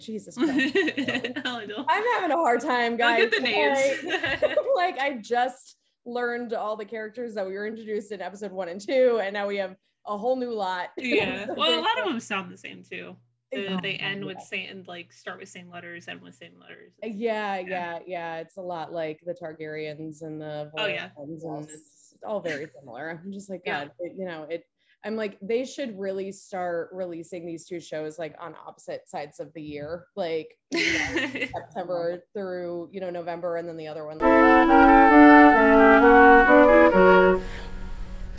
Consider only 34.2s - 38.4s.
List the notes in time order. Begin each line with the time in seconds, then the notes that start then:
34.20 C4 E4 A4 E5
34.42 F#5
34.65 C#4 A#4 G5
34.86 A4
35.08 D4 F#5
35.53 A3 C#4 E5
35.77 G4
35.99 A#3 F#4 F#5
36.45 B3 D4 D5
36.66 E4 G#4
36.90 F#3 F#4 A#4 C#5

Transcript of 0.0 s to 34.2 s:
Jesus Christ. Elendil. I'm having a hard time, guys. Look at the names. Like, like I just learned all the characters that we were introduced in episode one and two, and now we have a whole new lot. yeah. Well, a lot of them sound the same too. The- Oh, they end with yeah. same like start with same letters, end with same letters. Uh, yeah, yeah, yeah. It's a lot like the Targaryens and the Oh, yeah. And it's all very similar. I'm just like, Yeah. It- you know, it. I'm like, they should really start releasing these two shows like on opposite sides of the year, like you know, September through you know November, and then the other one